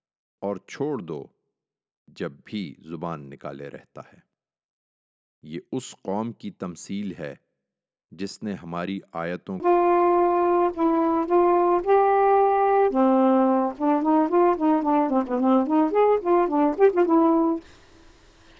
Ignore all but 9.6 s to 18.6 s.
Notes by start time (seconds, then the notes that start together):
9.60 F4
10.73 E4
11.26 F4
11.83 G4
12.90 C4
13.77 D4
14.02 D#4
14.28 F4
14.57 D#4
14.82 D4
15.09 C4
15.27 B3
15.39 C4
15.66 D#4
15.91 G#4
16.20 F4
16.48 D4
16.77 G4
16.92 F4
17.05 E4